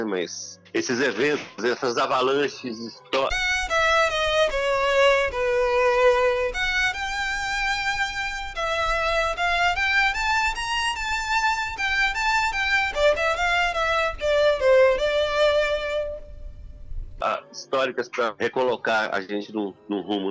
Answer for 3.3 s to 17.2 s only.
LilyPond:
\new Staff \with { instrumentName = "violin" } { \time 4/4 \tempo 4 = 149 fis''4 e''4 dis''4 cis''4~ | cis''4 b'2. | fis''4 g''2.~ | g''4 e''2 f''4 |
g''4 a''4 ais''4 a''4~ | a''4 g''4 a''4 g''4 | d''8 e''8 f''4 e''4 d''4 | c''4 d''2. | }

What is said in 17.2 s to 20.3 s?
históricas para recolocar a gente no, no rumo.